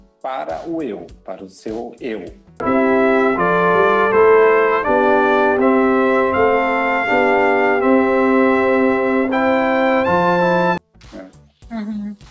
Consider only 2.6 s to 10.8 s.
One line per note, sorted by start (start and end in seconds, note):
2.60 3.37 C4
2.60 3.34 E4
2.60 3.37 G4
2.60 3.38 E5
3.36 3.73 F3
3.36 4.10 F4
3.36 4.85 A4
3.36 4.12 D5
3.73 4.10 G3
4.12 4.86 A3
4.12 4.83 E4
4.12 4.84 C5
4.83 5.57 B3
4.83 5.57 D4
4.83 6.33 G4
4.83 5.58 D5
5.57 6.31 C4
5.57 7.06 C4
5.57 6.33 E5
6.33 7.09 A3
6.33 7.07 A4
6.33 7.81 F5
7.06 7.84 B3
7.06 7.79 D4
7.06 9.29 G4
7.79 9.27 C4
7.79 10.06 C4
7.79 9.29 E5
9.30 10.06 E4
9.30 10.78 C5
9.30 10.04 G5
10.04 10.78 F3
10.04 10.39 F4
10.04 10.78 A5
10.39 10.77 E4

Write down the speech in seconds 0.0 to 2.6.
para o eu, para o seu eu.